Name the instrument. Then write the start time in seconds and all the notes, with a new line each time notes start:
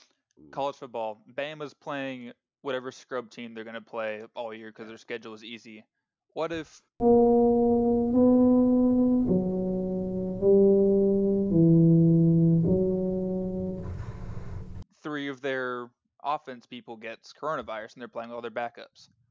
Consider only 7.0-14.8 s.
tuba
7.00 A#3
8.13 B3
9.27 F#3
10.40 G3
11.50 E3
12.66 F#3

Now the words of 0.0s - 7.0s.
ooh, college football bama's playing whatever scrub team they're going to play all year because their schedule is easy what if